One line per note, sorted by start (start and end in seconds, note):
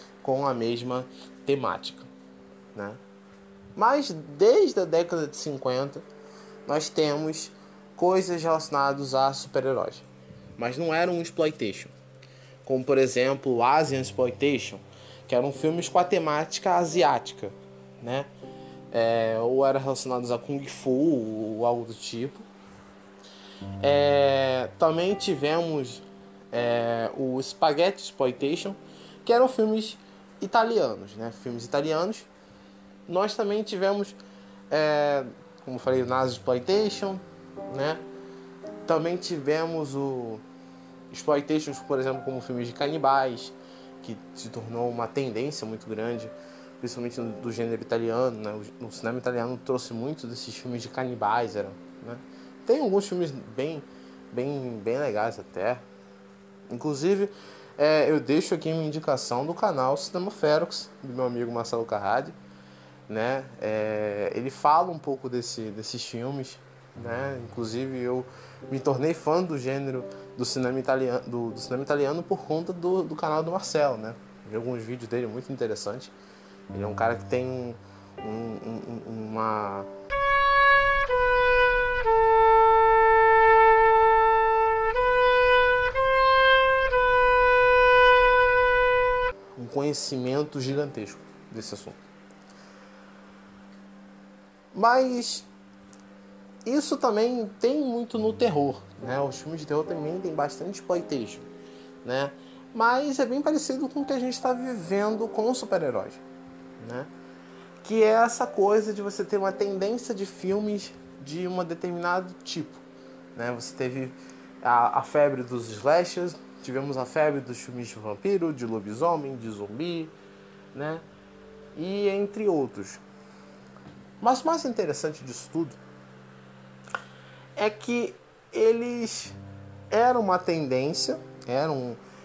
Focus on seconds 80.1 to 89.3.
80.10 81.07 C#5
81.08 82.04 B4
82.04 84.94 A4
84.94 85.91 B4
85.94 86.90 C5
86.91 89.32 B4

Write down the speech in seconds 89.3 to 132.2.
um conhecimento gigantesco desse assunto. Mas isso também tem muito no terror, né? Os filmes de terror também tem bastante exploitation, né? mas é bem parecido com o que a gente está vivendo com super-heróis, né? Que é essa coisa de você ter uma tendência de filmes de um determinado tipo. Né? Você teve a, a febre dos slashers, tivemos a febre dos filmes de vampiro, de lobisomem, de zumbi, né? E entre outros. Mas o mais interessante disso tudo é que eles eram uma tendência, eram,